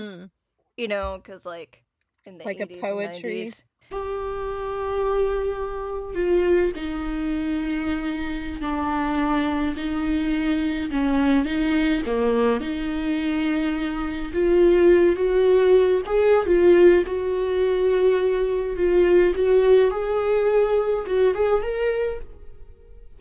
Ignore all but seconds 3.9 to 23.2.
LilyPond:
\new Staff \with { instrumentName = "viola" } { \time 4/4 \tempo 4 = 105 g'1 | f'4 dis'2.~ | dis'16 d'2 dis'4.~ dis'16~ | dis'16 cis'4 dis'4 ais4 dis'8.~ |
dis'2~ dis'16 f'4. fis'16~ | fis'4~ fis'16 gis'8. f'4 fis'4~ | fis'2 f'4 fis'4 | gis'2 fis'8 gis'8 ais'4 | }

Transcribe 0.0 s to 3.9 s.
Mm. You know, because like in the Like a 80s poetry? and 90s,